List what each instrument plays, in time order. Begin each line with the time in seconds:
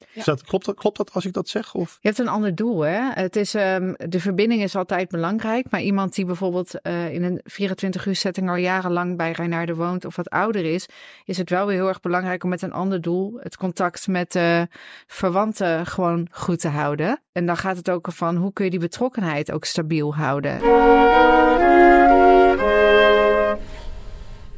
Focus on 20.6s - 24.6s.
20.60 bassoon A#3, viola C#4, oboe A#4, flute F#5
21.11 bassoon B3, viola D#4
21.55 bassoon C#4, viola F4, oboe G#4, flute F5
22.09 viola F#4, oboe A#4
22.57 bassoon G#3, viola G#4, oboe C5, flute D#5